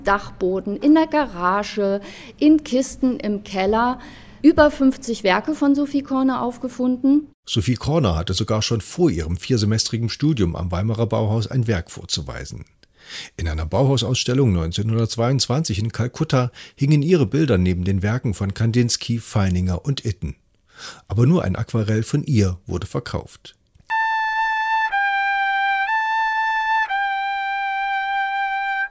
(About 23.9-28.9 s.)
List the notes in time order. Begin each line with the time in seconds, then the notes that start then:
23.90 A5
24.91 G5
25.87 A5
26.89 G5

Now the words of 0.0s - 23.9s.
Dachboden, in der Garage, in Kisten im Keller über 50 Werke von Sophie Korner aufgefunden. Sophie Korner hatte sogar schon vor ihrem viersemestrigen Studium am Weimarer Bauhaus ein Werk vorzuweisen. In einer Bauhausausstellung 1922 in Kalkutta hingen ihre Bilder neben den Werken von Kandinsky, Feininger und Itten. Aber nur ein Aquarell von ihr wurde verkauft.